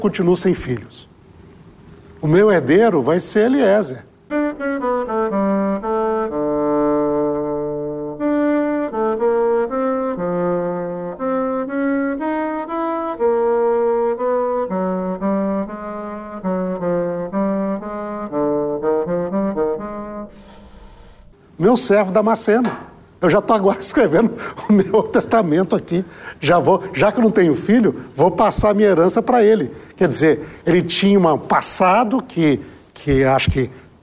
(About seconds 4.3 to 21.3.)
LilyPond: \new Staff \with { instrumentName = "bassoon" } { \time 4/4 \tempo 4 = 120 d'8 cis'8 b8 a8 g4 a4 | d2.~ d8. d'16~ | d'4~ d'16 a8 ais4 c'4 f16~ | f4.~ f16 c'4 cis'4 dis'16~ |
dis'8. e'4 ais2 b16~ | b8. fis4 g4 gis4~ gis16~ | gis16 fis8. f4 g4 gis4 | d4 dis8 f8 g8 dis8 gis4 | }